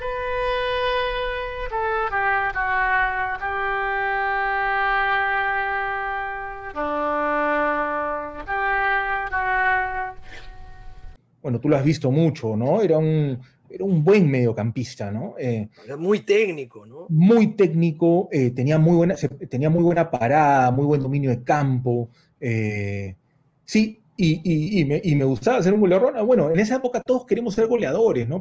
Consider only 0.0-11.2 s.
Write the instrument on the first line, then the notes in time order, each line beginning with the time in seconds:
oboe
0.00 B4
1.70 A4
2.10 G4
2.53 F#4
3.40 G4
6.73 D4
8.47 G4
9.30 F#4